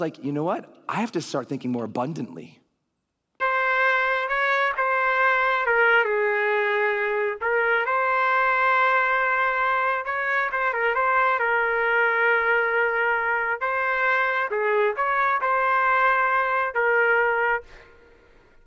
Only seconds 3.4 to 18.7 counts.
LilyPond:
\new Staff \with { instrumentName = "trumpet" } { \time 4/4 \tempo 4 = 135 c''2 cis''4 c''4~ | c''4 ais'4 gis'2~ | gis'4 ais'4 c''2~ | c''2. cis''4 |
c''8 ais'8 c''4 ais'2~ | ais'2. c''4~ | c''4 gis'4 cis''4 c''4~ | c''2 ais'2 | }